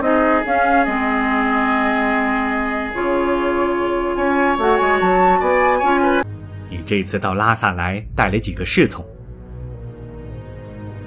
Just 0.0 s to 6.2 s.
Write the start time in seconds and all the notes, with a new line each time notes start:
0.00 C4 D#4 G#4 D#5
0.46 C#4 F5
0.84 G#3 C4 D#5
2.94 C#3 F4 C#5
4.15 C#4 C#5 G#5
4.58 A3 F#4 F#5
4.77 G#3 G#5
5.00 F#3 A5
5.39 B3 D5 G#5
5.78 C#4 F4 C#5
6.02 B4